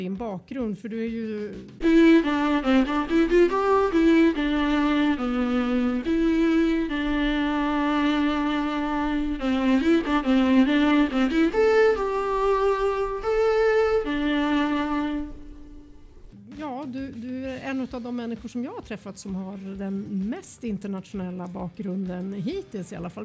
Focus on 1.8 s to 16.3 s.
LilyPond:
\new Staff \with { instrumentName = "viola" } { \time 4/4 \tempo 4 = 142 e'4 d'4 c'8 d'8 e'8 f'8 | g'4 e'4 d'2 | b2 e'2 | d'1~ |
d'2 c'4 e'8 d'8 | c'4 d'4 c'8 e'8 a'4 | g'2. a'4~ | a'4 d'2. | }